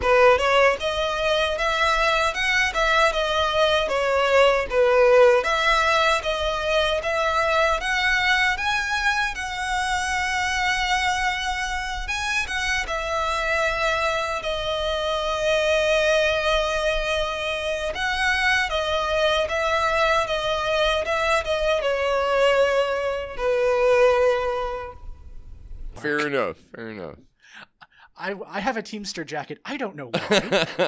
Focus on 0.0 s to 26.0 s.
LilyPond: \new Staff \with { instrumentName = "violin" } { \time 4/4 \tempo 4 = 77 b'8 cis''8 dis''4 e''4 fis''8 e''8 | dis''4 cis''4 b'4 e''4 | dis''4 e''4 fis''4 gis''4 | fis''2.~ fis''8 gis''8 |
fis''8 e''2 dis''4.~ | dis''2. fis''4 | dis''4 e''4 dis''4 e''8 dis''8 | cis''2 b'2 | }